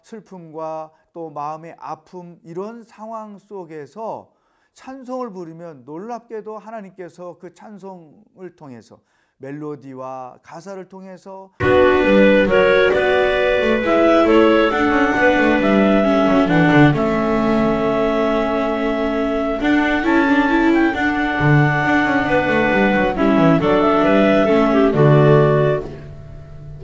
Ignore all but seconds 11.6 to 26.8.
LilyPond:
<<
  \new Staff \with { instrumentName = "clarinet" } { \time 4/4 \tempo 4 = 135 b'2 cis''4 d''4~ | d''4 e''4 cis''4 fis''4~ | fis''4 e''2 fis''4 | e''1~ |
e''2 fis''4 a''4~ | a''8 g''8 fis''2.~ | fis''2 e''4 d''8 e''8~ | e''2 d''2 | }
  \new Staff \with { instrumentName = "clarinet" } { \time 4/4 fis'4 b'4 ais'4 b'4~ | b'2 a'2 | b'2 a'2~ | a'1~ |
a'1~ | a'1 | b'2 e'4 a'4 | b'4 a'8 g'8 fis'2 | }
  \new Staff \with { instrumentName = "viola" } { \time 4/4 d'2 fis'2~ | fis'4 e'2 d'4~ | d'2 cis'4 d'4 | cis'1~ |
cis'2 d'4 e'8 d'8 | e'4 d'2.~ | d'2 cis'4 d'4~ | d'4 cis'4 a2 | }
  \new Staff \with { instrumentName = "double bass" } { \time 4/4 b4 g4 fis4 b4~ | b8 a8 gis4 a4 d'8 cis'8 | b8 a8 g4. fis8 e8 d8 | a1~ |
a2 d'4 cis'4~ | cis'4 d'4 d4 d'8 cis'8 | b8 a8 g8 fis8 g8 e8 fis4 | g4 a4 d2 | }
>>